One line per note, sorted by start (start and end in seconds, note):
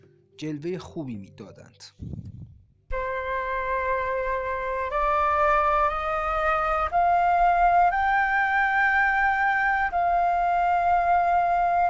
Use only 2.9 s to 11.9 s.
2.91 4.90 C5
4.90 5.89 D5
5.89 6.89 D#5
6.90 7.90 F5
7.90 9.90 G5
9.91 11.90 F5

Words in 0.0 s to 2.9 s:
جلوه خوبی می‌دادند